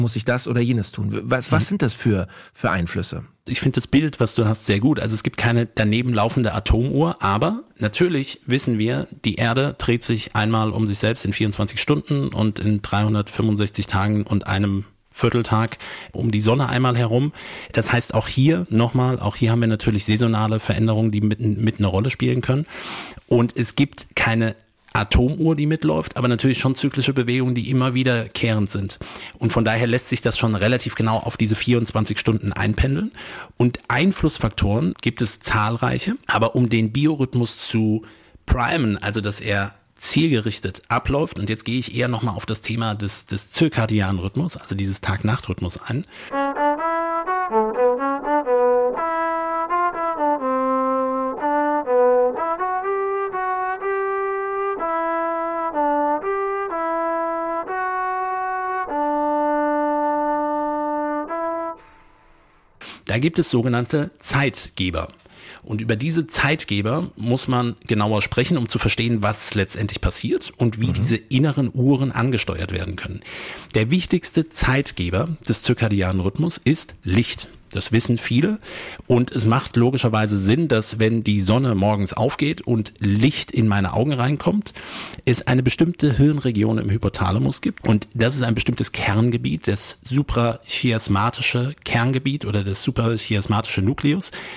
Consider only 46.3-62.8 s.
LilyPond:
\new Staff \with { instrumentName = "trombone" } { \time 4/4 \tempo 4 = 124 cis'8 d'8 e'4 fis'8 a8 b8 cis'8 | d'8 b4 e'4. f'8 e'8 | d'8 c'2 d'4 b8~ | b8 e'8 fis'8 g'4 fis'4 g'8~ |
g'4. e'2 d'8~ | d'8 g'4 e'2 fis'8~ | fis'2 d'2~ | d'2. e'4 | }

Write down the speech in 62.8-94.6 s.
da gibt es sogenannte Zeitgeber. Und über diese Zeitgeber muss man genauer sprechen, um zu verstehen, was letztendlich passiert und wie mhm. diese inneren Uhren angesteuert werden können. Der wichtigste Zeitgeber des zirkadianen Rhythmus ist Licht. Das wissen viele. Und es macht logischerweise Sinn, dass wenn die Sonne morgens aufgeht und Licht in meine Augen reinkommt, es eine bestimmte Hirnregion im Hypothalamus gibt. Und das ist ein bestimmtes Kerngebiet, das suprachiasmatische Kerngebiet oder das suprachiasmatische Nukleus.